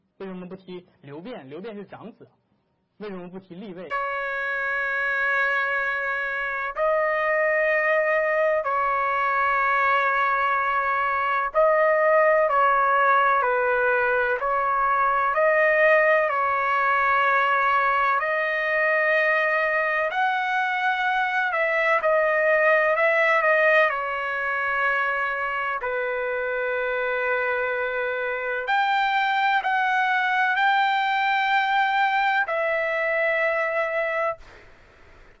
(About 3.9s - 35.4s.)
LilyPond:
\new Staff \with { instrumentName = "trumpet" } { \time 4/4 \tempo 4 = 63 cis''2. dis''4~ | dis''4 cis''2. | dis''4 cis''4 b'4 cis''4 | dis''4 cis''2 dis''4~ |
dis''4 fis''4. e''8 dis''4 | e''8 dis''8 cis''2 b'4~ | b'2 g''4 fis''4 | g''2 e''2 | }